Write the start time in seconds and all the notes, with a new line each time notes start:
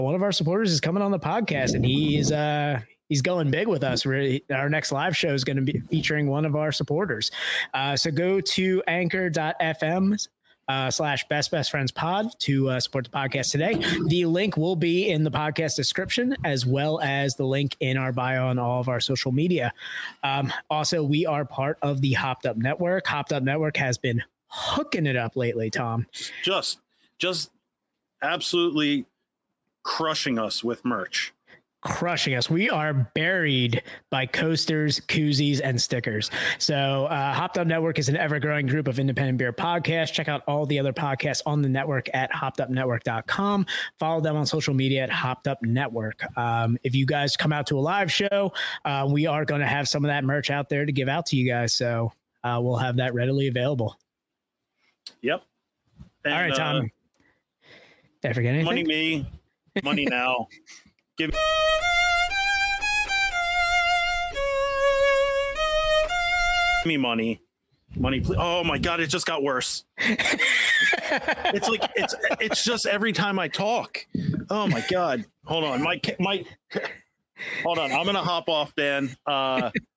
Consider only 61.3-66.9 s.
61.33 D#5
61.80 F5
62.29 G5
62.81 G#5
63.08 G5
63.31 F5
64.34 C#5
65.55 D#5
66.09 F5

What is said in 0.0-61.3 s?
one of our supporters is coming on the podcast, and he's uh, he's going big with us. Really, our next live show is going to be featuring one of our supporters. Uh, so go to anchor.fm uh, slash best best friends pod to uh, support the podcast today. The link will be in the podcast description as well as the link in our bio on all of our social media. Um, also, we are part of the Hopped Up Network. Hopped Up Network has been hooking it up lately, Tom. Just just absolutely crushing us with merch. crushing us. We are buried by coasters, koozies, and stickers. So, uh, Hopped Up Network is an ever growing group of independent beer podcasts. Check out all the other podcasts on the network at hoppedupnetwork.com. Follow them on social media at Hopped Up Network. Um, if you guys come out to a live show, uh, we are going to have some of that merch out there to give out to you guys. So, uh, we'll have that readily available. Yep. And, all right, Tom. uh, Did I forget anything? money me, money now. Give